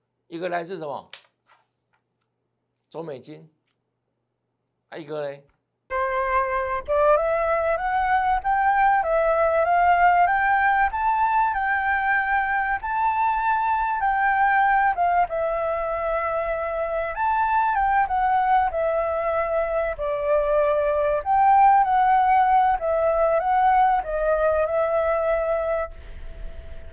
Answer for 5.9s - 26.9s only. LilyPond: \new Staff \with { instrumentName = "flute" } { \time 4/4 \tempo 4 = 96 c''4. d''8 e''4 fis''4 | g''4 e''4 f''4 g''4 | a''4 g''2 a''4~ | a''4 g''4. f''8 e''4~ |
e''2 a''4 g''8 fis''8~ | fis''8 e''2 d''4.~ | d''8 g''4 fis''4. e''4 | fis''4 dis''4 e''2 | }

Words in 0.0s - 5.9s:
一个来自什么？中美金，还一个呢，